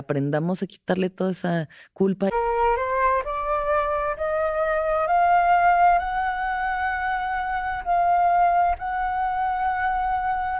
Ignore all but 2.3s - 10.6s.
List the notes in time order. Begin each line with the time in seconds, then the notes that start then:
2.30 A#4
2.76 C5
3.24 D5
4.16 D#5
5.07 F5
5.98 F#5
7.83 F5
8.78 F#5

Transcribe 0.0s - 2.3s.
aprendamos a quitarle toda esa culpa